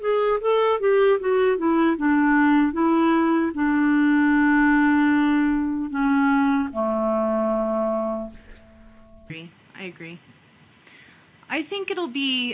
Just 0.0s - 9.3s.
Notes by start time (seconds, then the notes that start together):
0.00 G#4
0.40 A4
0.80 G4
1.19 F#4
1.57 E4
1.97 D4
2.72 E4
3.54 D4
5.90 C#4
6.72 A3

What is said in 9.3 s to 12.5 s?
Agree. I agree. I think it'll be.